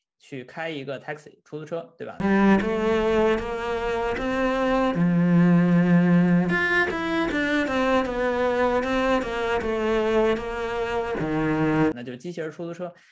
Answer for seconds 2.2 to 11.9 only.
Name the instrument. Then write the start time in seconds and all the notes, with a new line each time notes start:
cello
2.20 G3
2.61 A3
3.38 A#3
4.17 C4
4.94 F3
6.49 F4
6.90 E4
7.31 D4
7.67 C4
8.05 B3
8.83 C4
9.22 A#3
9.61 A3
10.37 A#3
11.19 D#3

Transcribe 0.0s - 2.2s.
去开一个 taxi 出租车，对吧？